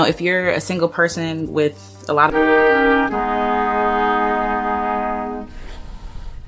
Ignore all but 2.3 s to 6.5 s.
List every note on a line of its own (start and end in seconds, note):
2.30 3.10 D#3
2.30 2.69 D#4
2.30 3.11 G4
2.30 3.08 A#4
2.69 3.08 C#4
3.08 5.47 G#3
3.08 5.46 B3
3.08 5.48 D#4
3.08 5.45 G#4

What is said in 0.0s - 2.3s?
if you're a single person with a lot